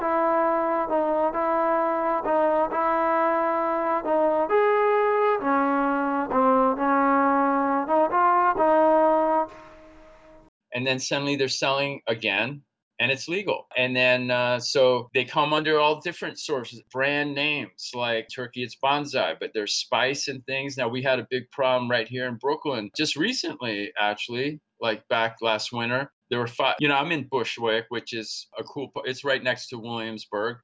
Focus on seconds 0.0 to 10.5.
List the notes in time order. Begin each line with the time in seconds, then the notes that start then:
0.00 E4
0.89 D#4
1.33 E4
2.25 D#4
2.71 E4
4.04 D#4
4.49 G#4
5.40 C#4
6.31 C4
6.76 C#4
7.87 D#4
8.10 F4
8.58 D#4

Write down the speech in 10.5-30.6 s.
and then suddenly they're selling again, and it's legal. And then uh, so they come under all different sources, brand names like Turkey, it's bonsai, but there's spice and things. Now we had a big problem right here in Brooklyn just recently, actually, like back last winter there were five you know i'm in bushwick which is a cool it's right next to williamsburg.